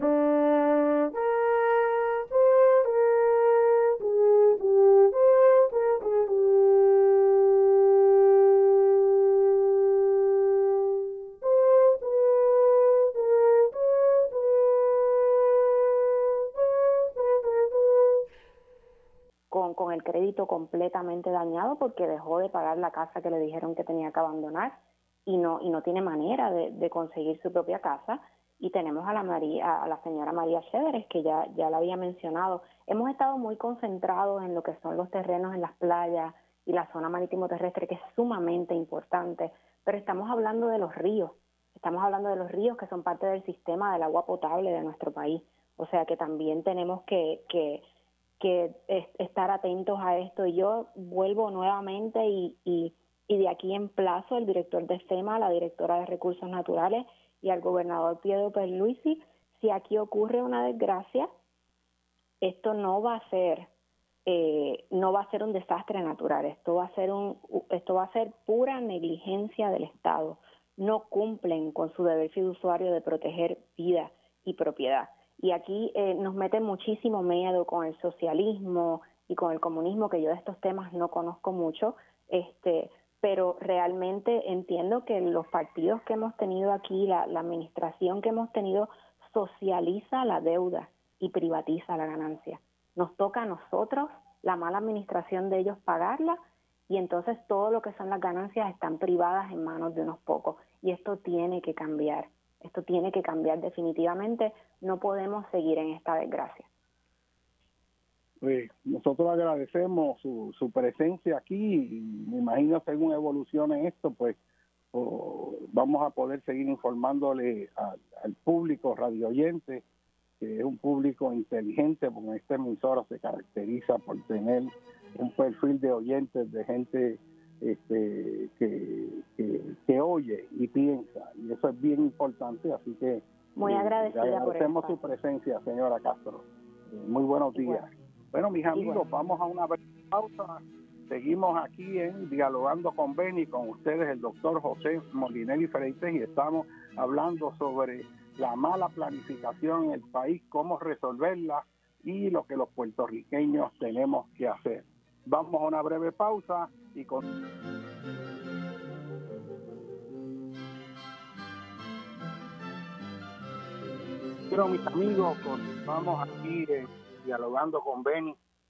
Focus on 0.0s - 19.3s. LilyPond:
\new Staff \with { instrumentName = "horn" } { \time 4/4 \tempo 4 = 105 d'2 ais'2 | c''4 ais'2 gis'4 | g'4 c''4 ais'8 gis'8 g'4~ | g'1~ |
g'1 | c''4 b'2 ais'4 | cis''4 b'2.~ | b'4 cis''4 b'8 ais'8 b'4 | }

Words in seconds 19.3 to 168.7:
con, con el crédito completamente dañado porque dejó de pagar la casa que le dijeron que tenía que abandonar y no, y no tiene manera de, conseguir su propia casa. Y tenemos a la María, a la señora María Chéveres, que ya, ya la había mencionado. Hemos estado muy concentrados en lo que son los terrenos en las playas y la zona marítimo terrestre, que es sumamente importante, pero estamos hablando de los ríos, estamos hablando de los ríos que son parte del sistema del agua potable de nuestro país. O sea que también tenemos que, que, estar atentos a esto. Y yo vuelvo nuevamente y, y, de aquí emplazo al director de FEMA, la directora de Recursos Naturales y al gobernador Piedro Perluisi, si aquí ocurre una desgracia, esto no va a ser eh, no va a ser un desastre natural, esto va a ser un esto va a ser pura negligencia del Estado. No cumplen con su deber fiduciario de proteger vida y propiedad. Y aquí eh, nos mete muchísimo miedo con el socialismo y con el comunismo, que yo de estos temas no conozco mucho, este, pero realmente entiendo que los partidos que hemos tenido aquí, la, la administración que hemos tenido, socializa la deuda y privatiza la ganancia. Nos toca a nosotros, la mala administración de ellos, pagarla y entonces todo lo que son las ganancias están privadas en manos de unos pocos. Y esto tiene que cambiar, esto tiene que cambiar definitivamente. No podemos seguir en esta desgracia. Pues nosotros agradecemos su, su presencia aquí me imagino según evolucione esto, pues vamos a poder seguir informándole al público radio oyente, que es un público inteligente, porque esta emisora se caracteriza por tener un perfil de oyentes, de gente este, que, que, oye y piensa, y eso es bien importante, así que muy eh, agradecida agradecemos su presencia, señora Castro. Eh, muy buenos días. Bueno, mis amigos, vamos a una pausa. Seguimos aquí en Dialogando con Beni, con ustedes el doctor José Molinelli Freites y estamos hablando sobre la mala planificación en el país, cómo resolverla y lo que los puertorriqueños tenemos que hacer. Vamos a una breve pausa y con... Bueno, mis amigos, vamos aquí eh, dialogando con Benny